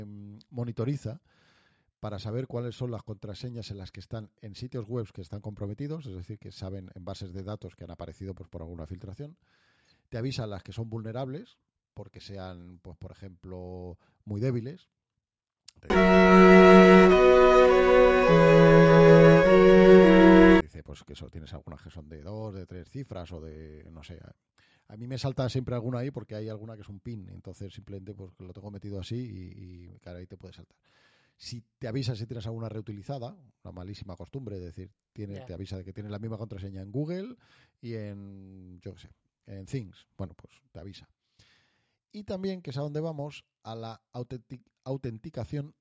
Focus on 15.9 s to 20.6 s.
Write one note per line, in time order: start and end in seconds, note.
15.90 17.11 F#3
15.90 18.25 F#4
15.90 17.08 A#4
15.90 17.09 E5
17.09 18.27 B3
17.09 19.44 B4
17.09 17.67 D#5
17.69 20.61 C#5
18.26 19.42 E3
18.26 19.43 G#4
19.42 20.60 F#3
19.42 20.03 F#4
19.42 20.61 A#4
20.03 20.61 E4